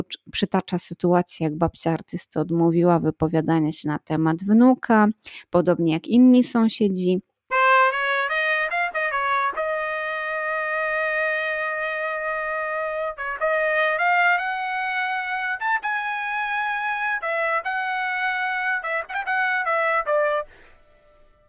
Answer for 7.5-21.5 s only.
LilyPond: \new Staff \with { instrumentName = "trumpet" } { \time 4/4 \tempo 4 = 148 c''4 cis''4 dis''4 f''8 dis''8 | cis''4 dis''2.~ | dis''1~ | dis''2 cis''8 dis''4. |
f''4 fis''2. | a''8 gis''2.~ gis''8 | e''4 fis''2. | e''8 fis''16 g''16 fis''4 e''4 d''4 | }